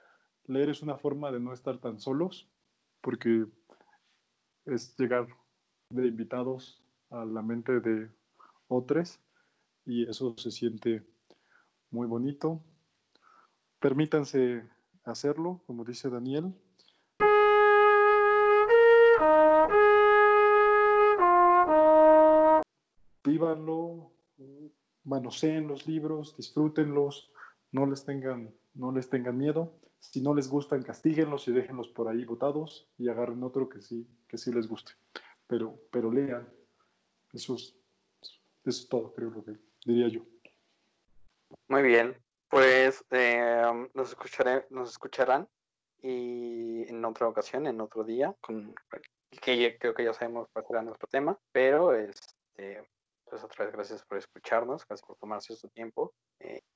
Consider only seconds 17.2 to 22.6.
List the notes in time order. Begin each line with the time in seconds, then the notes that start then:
17.20 G#4
18.68 A#4
19.19 D#4
19.69 G#4
21.18 F4
21.67 D#4